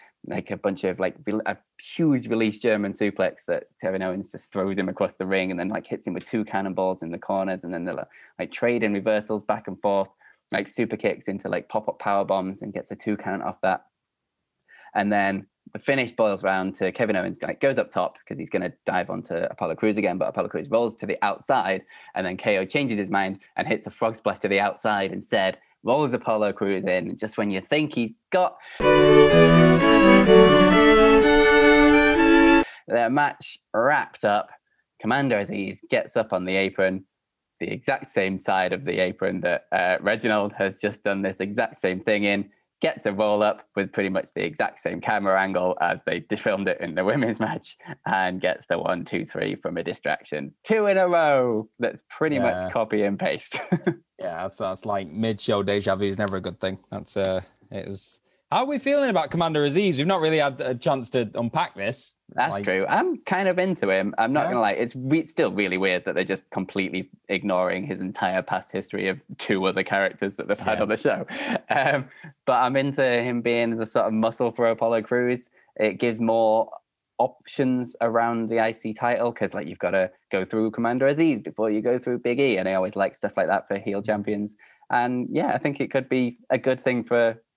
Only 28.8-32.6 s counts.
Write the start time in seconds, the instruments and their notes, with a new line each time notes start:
28.80 cello D3, viola F#4, violin B4 D5
29.07 violin A4
29.29 cello E3, viola B3, violin G#4
29.56 violin F#4
29.76 cello A3, viola C#4, violin E4 C#5
30.01 cello G3, viola B3
30.26 cello F#3, viola A3, violin F#4 D5
30.48 cello D3, viola D4
30.59 cello F#3
30.70 cello A3, violin A4 E5
30.97 viola C#4
31.21 viola D4, cello D4, violin F#5
31.92 violin G5
32.14 cello C#4, viola E4, violin A5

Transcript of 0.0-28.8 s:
like a bunch of like a huge release German suplex that Kevin Owens just throws him across the ring and then like hits him with two cannonballs in the corners and then they're like trade in reversals back and forth, like super kicks into like pop up power bombs and gets a two count off that. And then the finish boils round to Kevin Owens like goes up top because he's going to dive onto Apollo Crews again, but Apollo Crews rolls to the outside, and then KO changes his mind and hits a frog splash to the outside instead. Rolls Apollo Crews in just when you think he's got